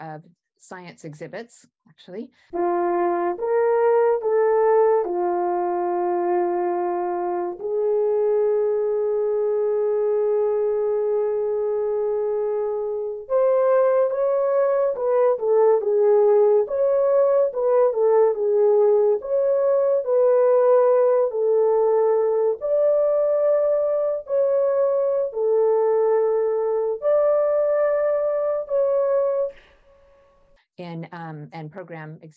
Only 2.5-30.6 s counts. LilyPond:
\new Staff \with { instrumentName = "horn" } { \time 4/4 \tempo 4 = 71 f'4 ais'4 a'4 f'4~ | f'2 gis'2~ | gis'1~ | gis'8. c''4 cis''4 b'8 a'8 gis'16~ |
gis'8. cis''4 b'8 a'8 gis'4 cis''16~ | cis''8. b'4. a'4. d''16~ | d''4.~ d''16 cis''4~ cis''16 a'4~ | a'4 d''2 cis''4 | }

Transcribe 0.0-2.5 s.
of science exhibits, actually,